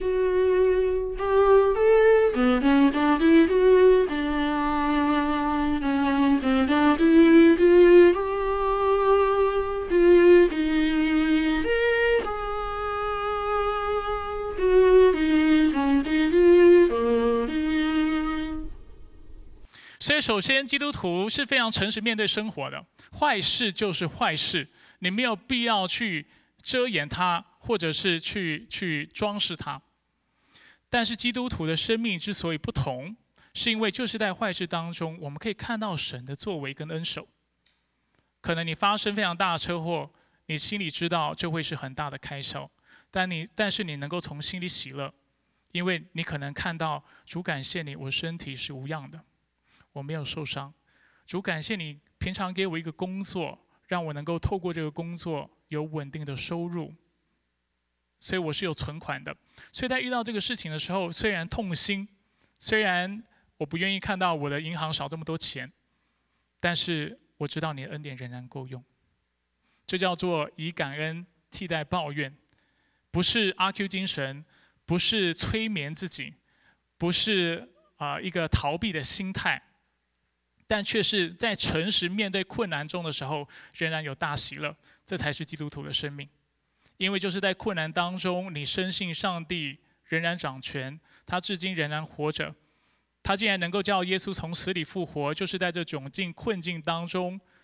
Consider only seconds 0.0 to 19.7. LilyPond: \new Staff \with { instrumentName = "viola" } { \time 4/4 \tempo 4 = 103 fis'2 g'4 a'4 | b8 cis'8 d'8 e'8 fis'4 d'4~ | d'2 cis'4 c'8 d'8 | e'4 f'4 g'2~ |
g'4 f'4 dis'2 | ais'4 gis'2.~ | gis'4 fis'4 dis'4 cis'8 dis'8 | f'4 ais4 dis'2 | }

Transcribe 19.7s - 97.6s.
所以，首先，基督徒是非常诚实面对生活的。坏事就是坏事，你没有必要去遮掩它，或者是去去装饰它。但是，基督徒的生命之所以不同，是因为就是在坏事当中，我们可以看到神的作为跟恩手。可能你发生非常大的车祸，你心里知道这会是很大的开销，但你但是你能够从心里喜乐。因为你可能看到主感谢你，我身体是无恙的，我没有受伤。主感谢你，平常给我一个工作，让我能够透过这个工作有稳定的收入，所以我是有存款的。所以在遇到这个事情的时候，虽然痛心，虽然我不愿意看到我的银行少这么多钱，但是我知道你的恩典仍然够用。这叫做以感恩替代抱怨，不是阿 Q 精神。不是催眠自己，不是啊一个逃避的心态，但却是在诚实面对困难中的时候，仍然有大喜乐，这才是基督徒的生命。因为就是在困难当中，你深信上帝仍然掌权，他至今仍然活着，他竟然能够叫耶稣从死里复活，就是在这窘境困境当中，